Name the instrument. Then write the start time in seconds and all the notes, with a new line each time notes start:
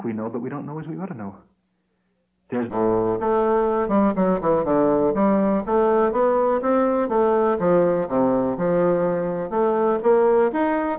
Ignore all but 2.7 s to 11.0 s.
bassoon
2.70 A2
3.20 A3
3.88 G3
4.15 F#3
4.41 E3
4.64 D3
5.14 G3
5.66 A3
6.12 B3
6.61 C4
7.09 A3
7.59 F3
8.08 C3
8.57 F3
9.50 A3
10.02 A#3
10.52 D#4